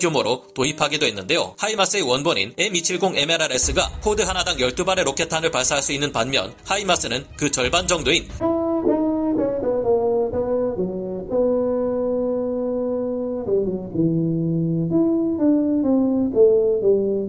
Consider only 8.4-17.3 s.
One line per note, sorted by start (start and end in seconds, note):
8.40 8.85 E4
8.87 9.35 D#4
9.37 9.61 C#4
9.62 9.84 B3
9.84 10.32 A#3
10.32 10.76 B3
10.76 11.24 F#3
11.30 13.46 B3
13.46 13.65 G3
13.65 13.89 F#3
13.94 14.90 E3
14.90 15.38 E4
15.38 15.83 D4
15.83 16.31 C4
16.33 16.81 A3
16.81 17.29 G3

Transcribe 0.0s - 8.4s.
규모로 도입하기도 했는데요. 하이마스의 원본인 M270MLRS가 pod 하나당 12발의 로켓탄을 발사할 수 있는 반면 하이마스는 그 절반 정도인